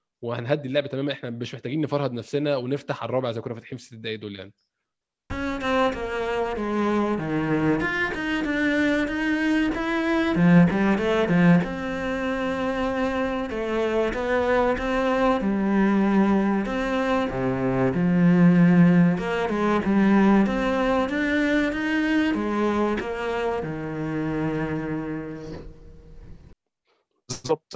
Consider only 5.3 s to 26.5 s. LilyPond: \new Staff \with { instrumentName = "cello" } { \time 4/4 \tempo 4 = 95 cis'8 c'8 ais4 gis4 dis4 | f'8 dis'8 d'4 dis'4 e'4 | f8 g8 a8 f8 c'2~ | c'4 a4 b4 c'4 |
g2 c'4 c4 | f2 ais8 gis8 g4 | c'4 d'4 dis'4 gis4 | ais4 dis2. | }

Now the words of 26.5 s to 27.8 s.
بالظبط.